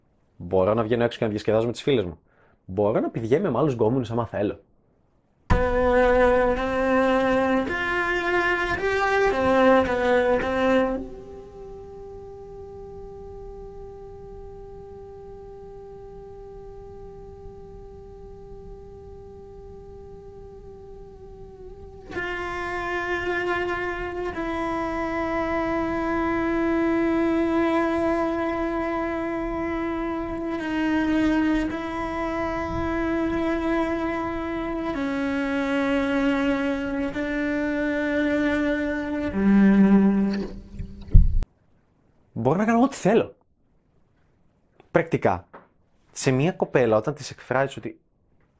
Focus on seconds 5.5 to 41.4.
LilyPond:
\new Staff \with { instrumentName = "cello" } { \time 4/4 \tempo 4 = 55 b4 c'4 f'4 g'8 c'8 | b8 c'8 g'2.~ | g'1~ | g'2.~ g'16 f'8.~ |
f'4~ f'16 e'2~ e'8.~ | e'2. dis'4 | e'2. cis'4~ | cis'4 d'2 g4 | }